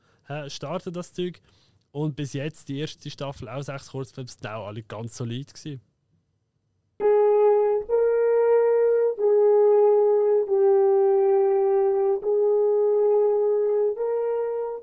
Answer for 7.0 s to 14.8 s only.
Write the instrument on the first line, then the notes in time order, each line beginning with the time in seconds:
horn
7.00 G#4
7.89 A#4
9.17 G#4
10.47 G4
12.22 G#4
13.96 A#4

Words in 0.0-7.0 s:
äh, starten, das Zeug. Und bis jetzt, die erste Staffel, auch sechs Kurzfilme, sind auch alle ganz solid gewesen.